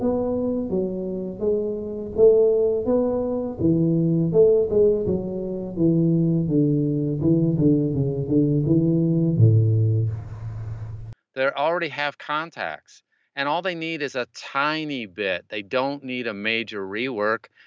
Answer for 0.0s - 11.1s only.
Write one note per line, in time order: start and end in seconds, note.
0.00 0.70 B3
0.70 1.39 F#3
1.39 2.12 G#3
2.16 2.85 A3
2.85 3.58 B3
3.60 4.32 E3
4.32 4.68 A3
4.70 5.06 G#3
5.06 5.76 F#3
5.76 6.48 E3
6.48 7.20 D3
7.21 7.57 E3
7.57 7.94 D3
7.94 8.27 C#3
8.27 8.64 D3
8.65 9.37 E3
9.37 10.09 A2